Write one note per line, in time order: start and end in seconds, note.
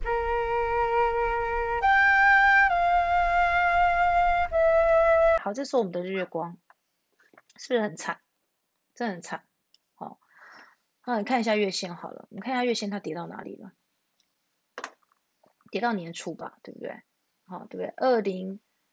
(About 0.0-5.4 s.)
0.04 1.82 A#4
1.82 2.69 G5
2.69 4.48 F5
4.51 5.38 E5